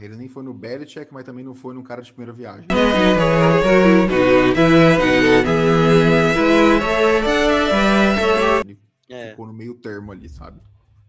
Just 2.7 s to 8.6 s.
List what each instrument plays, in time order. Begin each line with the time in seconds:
2.70 cello G#3, viola B3, violin B4 D#5
2.93 cello F#3, viola D#4
3.16 cello E3, viola G#4, violin C#5
3.39 violin A#4
3.51 violin G#4
3.62 cello F#3, viola F#4, violin A#4
3.83 viola E4
4.08 cello B2, viola D#4, violin F#4 B4
4.54 cello E3, viola E4, violin B4 E5
4.97 cello B2, viola D#4, violin F#5
5.20 violin A4
5.42 cello E3, viola B3, violin G#4 E5
6.35 cello G#3, viola E4, violin B4
6.79 cello A3, viola A4, violin C#5
7.22 cello D4, violin D5 F#5
7.48 violin E5
7.71 cello G3, viola B4
8.15 cello A3, viola A4, violin C#5
8.40 viola G4